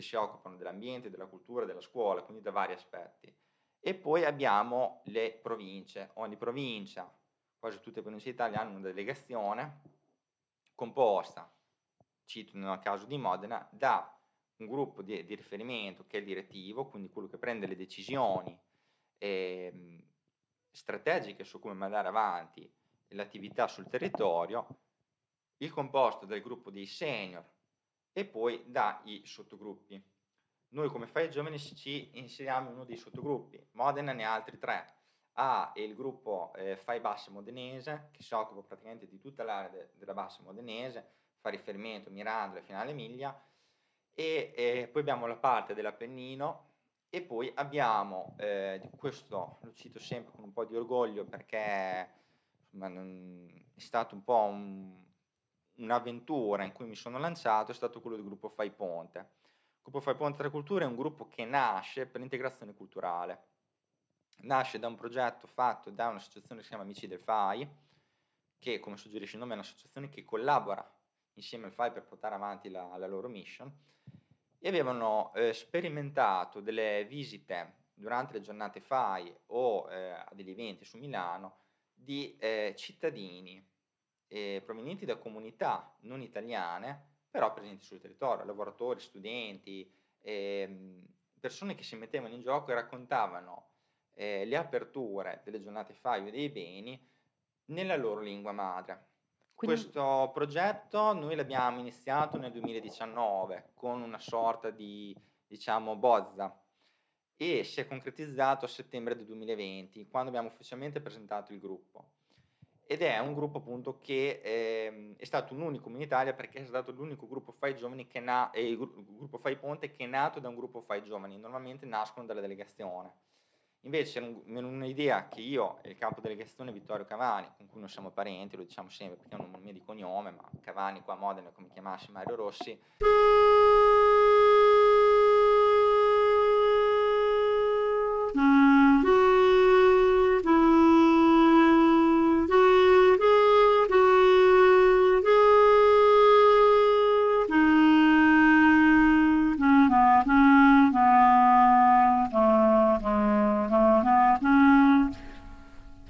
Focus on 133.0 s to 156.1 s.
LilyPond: \new Staff \with { instrumentName = "clarinet" } { \time 4/4 \tempo 4 = 87 gis'1~ | gis'2.~ gis'8. cis'16~ | cis'8. fis'2 e'4~ e'16~ | e'4.~ e'16 fis'4 gis'4 fis'16~ |
fis'4.~ fis'16 gis'2~ gis'16~ | gis'4 dis'2. | cis'8 b8 cis'4 b2 | a4 gis4 a8 b8 cis'4 | }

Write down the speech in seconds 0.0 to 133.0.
si occupano dell'ambiente, della cultura, della scuola, quindi da vari aspetti. E poi abbiamo le province. Ogni provincia, quasi tutte le province d'Italia, hanno una delegazione composta, cito nel caso di Modena, da un gruppo di, di riferimento che è il direttivo, quindi quello che prende le decisioni eh, strategiche su come mandare avanti l'attività sul territorio, il composto del gruppo dei senior e poi dai sottogruppi. Noi come Fai Giovani ci inseriamo in uno dei sottogruppi, Modena ne ha altri tre. A è il gruppo eh, Fai Basse Modenese, che si occupa praticamente di tutta l'area de- della Bassa Modenese, fa riferimento Mirandola fino all'Emilia, e eh, poi abbiamo la parte dell'Appennino e poi abbiamo, eh, questo lo cito sempre con un po' di orgoglio perché insomma, non, è stato un po' un, un'avventura in cui mi sono lanciato, è stato quello del gruppo Fai Ponte. Il gruppo Fai Ponte tra Culture è un gruppo che nasce per l'integrazione culturale. Nasce da un progetto fatto da un'associazione che si chiama Amici del FAI, che come suggerisce il nome è un'associazione che collabora insieme al FAI per portare avanti la, la loro mission, e avevano eh, sperimentato delle visite durante le giornate FAI o eh, a degli eventi su Milano di eh, cittadini eh, provenienti da comunità non italiane, però presenti sul territorio, lavoratori, studenti, ehm, persone che si mettevano in gioco e raccontavano eh, le aperture delle giornate FAI o dei beni nella loro lingua madre. Quindi... Questo progetto noi l'abbiamo iniziato nel 2019 con una sorta di, diciamo, bozza e si è concretizzato a settembre del 2020, quando abbiamo ufficialmente presentato il gruppo. Ed è un gruppo appunto che eh, è stato un unico in Italia perché è stato l'unico gruppo Fai Giovani che na- eh, gruppo Fai Ponte che è nato da un gruppo Fai Giovani, normalmente nascono dalla delegazione. Invece era un'idea che io e il capo delegazione Vittorio Cavani, con cui non siamo parenti, lo diciamo sempre perché è un nome di cognome, ma Cavani qua a Modena è come chiamassi Mario Rossi,